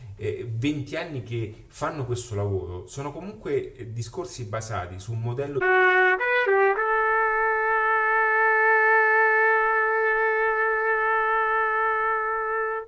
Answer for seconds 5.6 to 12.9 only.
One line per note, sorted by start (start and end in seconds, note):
5.60 6.19 F#4
6.19 6.46 B4
6.46 6.75 G4
6.76 12.88 A4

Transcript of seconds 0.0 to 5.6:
eh, 20 anni che fanno questo lavoro, sono comunque eh, discorsi basati su un modello